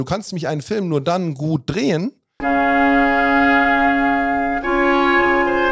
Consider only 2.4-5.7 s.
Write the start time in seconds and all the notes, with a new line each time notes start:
2.40 C#3 C#4 G#4 F5
4.62 C#4 F4 C#5 G#5
5.17 C#3
5.46 C5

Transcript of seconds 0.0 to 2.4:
Du kannst nämlich einen Film nur dann gut drehen,